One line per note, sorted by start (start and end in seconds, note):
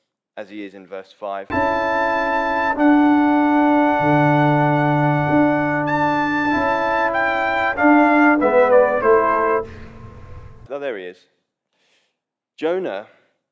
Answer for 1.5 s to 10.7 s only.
1.50 2.77 C#4
1.50 2.75 E4
1.50 8.37 A4
1.50 2.76 A5
2.75 6.50 D4
2.75 3.99 D4
2.75 5.86 F#5
3.99 5.24 D3
5.29 6.54 D4
5.86 7.11 A5
6.50 7.79 C#4
6.50 7.75 E4
7.13 7.75 G5
7.76 8.38 D4
7.76 8.41 D4
7.76 8.39 F5
8.37 9.01 G#3
8.37 9.01 B3
8.37 9.00 B4
8.37 8.71 E5
8.71 9.01 D5
9.01 9.64 A3
9.01 9.64 E4
9.01 9.66 A4
9.01 9.64 C5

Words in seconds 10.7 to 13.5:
Oh, there he is. Jonah